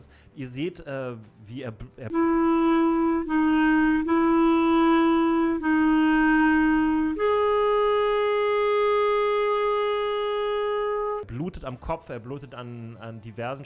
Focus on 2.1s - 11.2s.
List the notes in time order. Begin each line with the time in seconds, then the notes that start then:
2.10 E4
3.25 D#4
4.04 E4
5.60 D#4
7.15 G#4